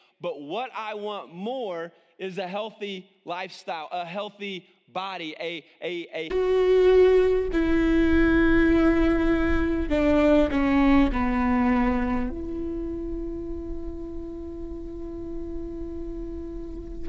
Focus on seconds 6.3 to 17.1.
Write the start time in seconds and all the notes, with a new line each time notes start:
6.30 F#4
7.52 E4
9.89 D4
10.50 C#4
11.12 B3
12.29 E4